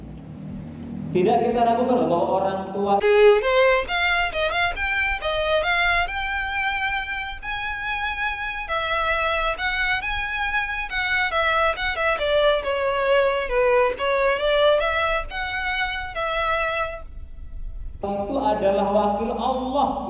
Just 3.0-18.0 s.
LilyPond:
\new Staff \with { instrumentName = "violin" } { \time 4/4 \tempo 4 = 137 gis'4 c''4 f''4 dis''8 f''8 | g''4 dis''4 f''4 g''4~ | g''2 gis''2~ | gis''4 e''2 fis''4 |
gis''2 fis''4 e''4 | fis''8 e''8 d''4 cis''2 | b'4 cis''4 d''4 e''4 | fis''2 e''2 | }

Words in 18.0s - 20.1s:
itu adalah wakil Allah